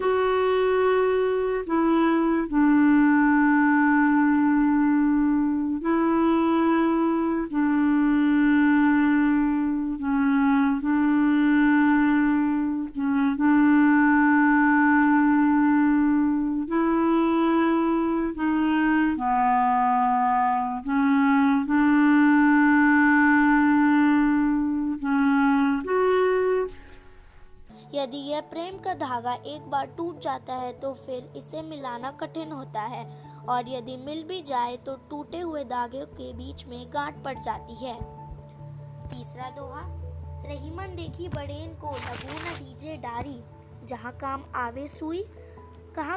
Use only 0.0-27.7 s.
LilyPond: \new Staff \with { instrumentName = "clarinet" } { \time 4/4 \tempo 4 = 72 fis'2 e'4 d'4~ | d'2. e'4~ | e'4 d'2. | cis'4 d'2~ d'8 cis'8 |
d'1 | e'2 dis'4 b4~ | b4 cis'4 d'2~ | d'2 cis'4 fis'4 | }